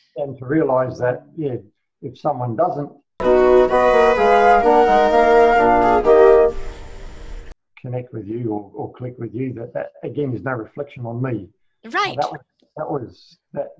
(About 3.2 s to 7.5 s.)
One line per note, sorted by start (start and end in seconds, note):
3.20 3.67 B2
3.20 3.70 D#4
3.20 3.69 F#4
3.20 3.67 B4
3.68 3.91 B3
3.68 4.16 F#4
3.68 4.60 B4
3.68 4.15 D#5
3.91 4.15 A#3
4.16 4.63 G#3
4.16 4.62 G#4
4.16 4.62 F5
4.60 4.86 A#3
4.60 4.85 D4
4.60 5.77 A#4
4.60 5.09 F#5
4.85 5.10 G#3
4.85 5.55 D#4
5.10 5.57 A#3
5.10 6.03 F5
5.56 6.03 A#2
5.56 6.03 D4
5.82 6.04 G#4
6.03 6.50 D#3
6.03 6.52 A#3
6.03 6.51 G4
6.03 6.51 D#5